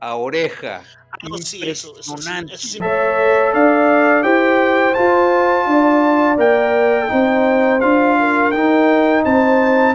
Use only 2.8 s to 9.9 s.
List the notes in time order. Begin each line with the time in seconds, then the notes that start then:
2.80 A3 A4 C#5 E5
3.53 D4 D5 F5
4.22 E4 G4 C5 G5
4.94 F4 A5
5.66 D4 D5
6.37 A#3 A#4 G5
7.08 C4 D#4 C5
7.80 D4 F4 F5
8.19 A#4
8.51 D#4 G5
9.24 C4 C5 A5